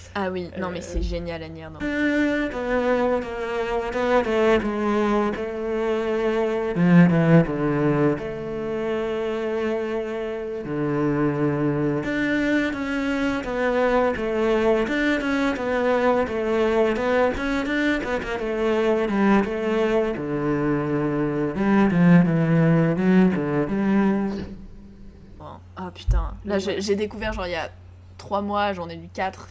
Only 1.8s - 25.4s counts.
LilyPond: \new Staff \with { instrumentName = "cello" } { \time 4/4 \tempo 4 = 85 d'4 b4 ais4 b8 a8 | gis4 a2 f8 e8 | d4 a2.~ | a8 d2 d'4 cis'8~ |
cis'8 b4 a4 d'8 cis'8 b8~ | b8 a4 b8 cis'8 d'8 b16 ais16 a8~ | a8 g8 a4 d2 | g8 f8 e4 fis8 d8 g4 | }